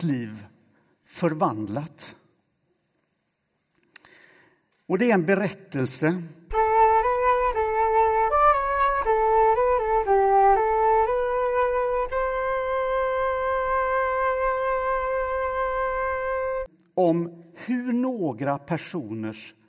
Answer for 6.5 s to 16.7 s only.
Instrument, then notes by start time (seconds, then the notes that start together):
flute
6.52 A4
7.02 B4
7.54 A4
8.30 D5
8.53 C#5
9.05 A4
9.55 B4
9.78 A4
10.05 G4
10.55 A4
11.05 B4
12.10 C5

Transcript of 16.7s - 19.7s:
om hur några personers